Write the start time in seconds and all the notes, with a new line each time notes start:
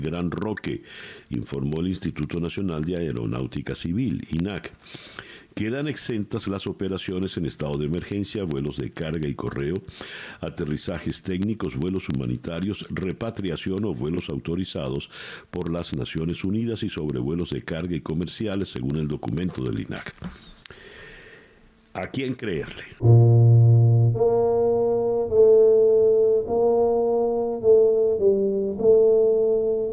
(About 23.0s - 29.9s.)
23.02 A#2
24.14 A#3
25.29 A3
26.47 A#3
27.61 A3
28.19 G3
28.78 A3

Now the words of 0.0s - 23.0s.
Gran Roque, informó el Instituto Nacional de Aeronáutica Civil, INAC. Quedan exentas las operaciones en estado de emergencia, vuelos de carga y correo, aterrizajes técnicos, vuelos humanitarios, repatriación o vuelos autorizados por las Naciones Unidas y sobrevuelos de carga y comerciales, según el documento del INAC. ¿A quién creerle?